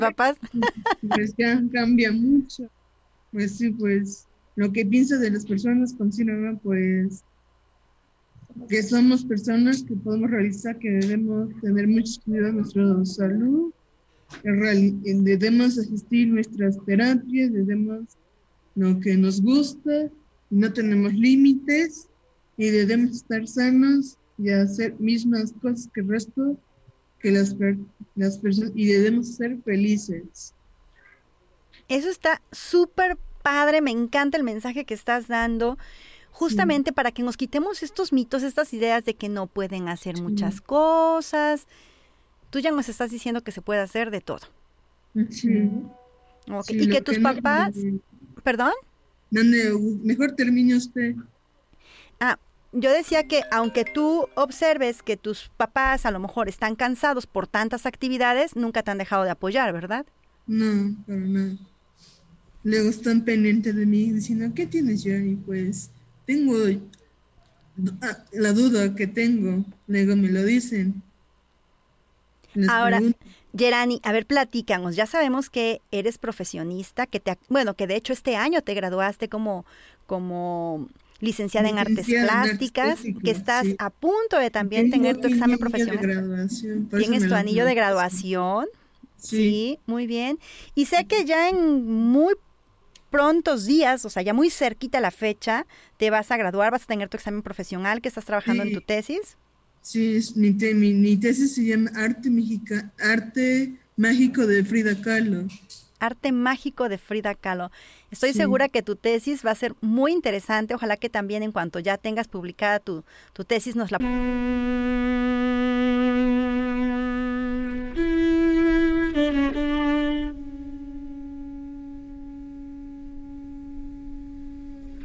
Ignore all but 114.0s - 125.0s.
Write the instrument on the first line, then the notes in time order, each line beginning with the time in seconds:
viola
114.00 B3
117.95 E4
119.14 D4
119.31 C#4
119.54 D4
120.31 C#4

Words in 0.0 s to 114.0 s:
papás? Pues cambia mucho. Pues sí, pues lo que pienso de las personas con síndrome, pues que somos personas que podemos realizar, que debemos tener mucho cuidado de nuestra salud, debemos asistir nuestras terapias, debemos lo que nos gusta, no tenemos límites y debemos estar sanos y hacer mismas cosas que el resto que las, las personas y debemos ser felices. Eso está súper padre, me encanta el mensaje que estás dando, justamente para que nos quitemos estos mitos, estas ideas de que no pueden hacer muchas cosas. Tú ya nos estás diciendo que se puede hacer de todo. Sí. y que tus papás, perdón. mejor termine usted. Ah, yo decía que aunque tú observes que tus papás a lo mejor están cansados por tantas actividades, nunca te han dejado de apoyar, ¿verdad? No, para nada. Luego están pendientes de mí diciendo, ¿qué tienes, Jerry? Pues tengo ah, la duda que tengo. Luego me lo dicen. Ahora, Gerani, a ver, platícanos. Ya sabemos que eres profesionista, que te, bueno, que de hecho este año te graduaste como, como licenciada en artes plásticas, que estás a punto de también tener tu examen profesional. Tienes tu anillo de graduación. Sí. muy bien. Y sé que ya en muy prontos días, o sea, ya muy cerquita la fecha, te vas a graduar, vas a tener tu examen profesional, que estás trabajando en tu tesis. Sí, mi, mi, tesis se llama Arte, Arte Mágico de Frida Kahlo. Arte Mágico de Frida Kahlo. Estoy segura que tu tesis va a ser muy interesante. Ojalá que también en cuanto ya tengas publicada tu, tesis nos la